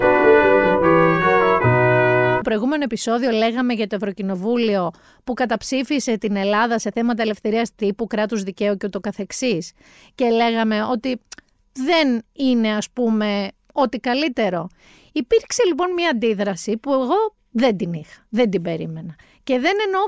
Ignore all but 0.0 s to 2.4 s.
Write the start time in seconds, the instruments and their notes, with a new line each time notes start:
0.00 tuba B3, trombone D4, horn F#4, trumpet B4
0.22 tuba A3
0.38 tuba G3, horn B4
0.62 tuba F#3
0.81 tuba E3, trombone G4, trumpet C#5
1.19 tuba F#3, trombone F#4, horn A#4
1.40 trombone E4
1.60 tuba B2, trombone D#4, horn F#4, trumpet B4